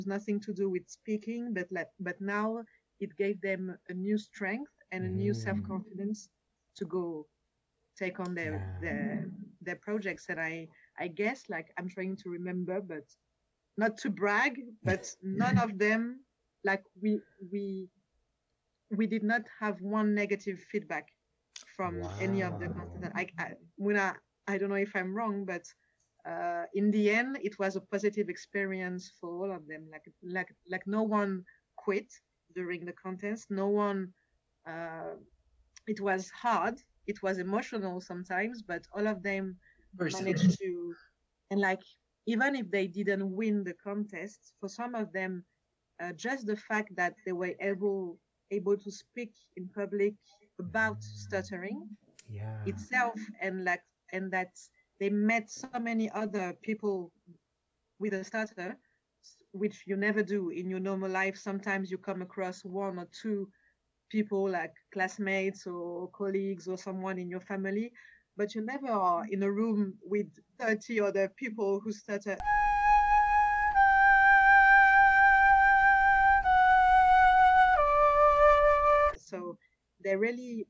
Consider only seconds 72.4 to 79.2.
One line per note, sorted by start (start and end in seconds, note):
72.40 73.73 G#5
73.73 76.43 G5
76.43 77.76 F#5
77.76 79.11 D5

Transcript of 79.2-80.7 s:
so they really